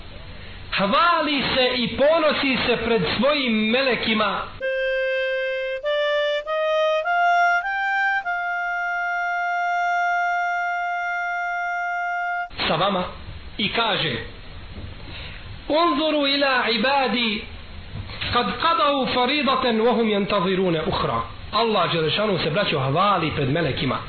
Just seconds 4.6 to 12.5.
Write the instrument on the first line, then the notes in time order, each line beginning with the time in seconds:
clarinet
4.60 C5
5.83 D5
6.45 D#5
7.03 F5
7.62 G5
8.23 F5